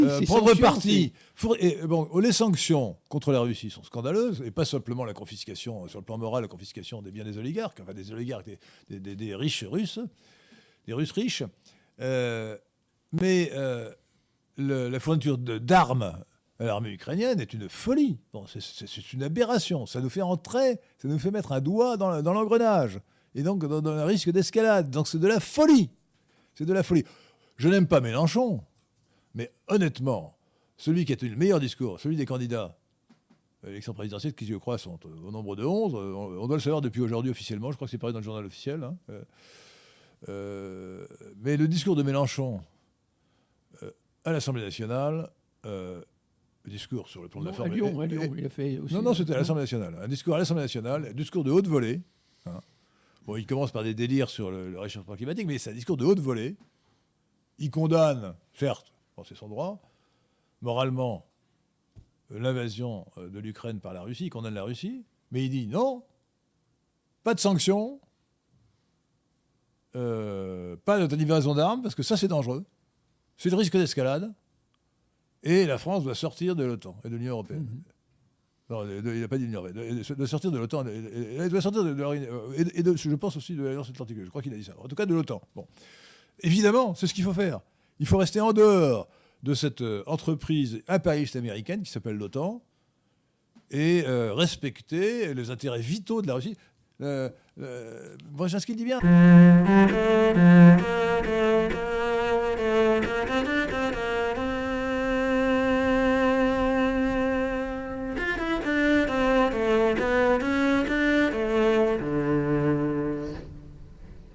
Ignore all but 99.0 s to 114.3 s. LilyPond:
\new Staff \with { instrumentName = "cello" } { \time 4/4 \tempo 4 = 134 f4. g8 a4 f4 | ais4 a4 ais2 | a4 ais8 c'8 d'8 c'8 ais4 | c'1~ |
c'1~ | c'8 f'8 e'8 d'4 c'4 a8~ | a8 b4 cis'4 d'4 a8~ | a4 d2. | }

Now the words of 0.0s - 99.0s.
Euh, prendre parti. Et, bon, les sanctions contre la Russie sont scandaleuses, et pas simplement la confiscation, euh, sur le plan moral, la confiscation des biens des oligarques, enfin des oligarques, des, des- des- des riches russes, des Russes riches. Euh, mais euh, la fourniture d'armes l'armée ukrainienne est une folie. Bon, c'est- une aberration. Ça nous fait entrer, ça nous fait mettre un doigt dans le- dans l'engrenage. Et donc dans, un risque d'escalade. Donc c'est de la folie. C'est de la folie. Je n'aime pas Mélenchon, mais honnêtement, celui qui a tenu le meilleur discours, celui des candidats à l'élection présidentielle, qui je crois sont au nombre de 11, euh, on, doit le savoir depuis aujourd'hui officiellement, je crois que c'est paru dans le journal officiel. hein. Euh, mais le discours de Mélenchon euh, à l'Assemblée nationale, euh, le discours sur le plan de la à forme. Lyon, à et- Lyon, et- il a fait aussi. non, non, c'était à l'Assemblée nationale. Un discours à l'Assemblée nationale, un discours de haute volée. hein. Bon, il commence par des délires sur le, le réchauffement climatique, mais c'est un discours de haute volée. Il condamne, certes, bon, c'est son droit, moralement, l'invasion euh, de l'Ukraine par la Russie, il condamne la Russie, mais il dit non, pas de sanctions, euh, pas de livraison d'armes, parce que ça c'est dangereux, c'est le risque d'escalade, et la France doit sortir de l'OTAN et de l'Union européenne. Non, de- de- il n'a pas dit l'Union européenne, de, sortir de l'OTAN, elle doit sortir de, de la- et, de- je pense aussi de l'Alliance Atlantique, je crois qu'il a dit ça, en tout cas de l'OTAN. Bon. Évidemment, c'est ce qu'il faut faire. Il faut rester en dehors de cette euh, entreprise impérialiste américaine qui s'appelle l'OTAN et euh, respecter les intérêts vitaux de la Russie. Euh, euh, Brzezinski dit bien,